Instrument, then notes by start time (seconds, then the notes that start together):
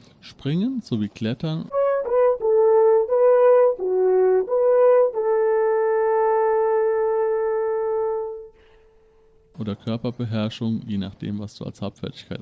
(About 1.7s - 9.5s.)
horn
1.70 C#5
2.05 B4
2.40 A4
3.08 B4
3.78 F#4
4.47 B4
5.13 A4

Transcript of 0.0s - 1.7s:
Springen sowie Klettern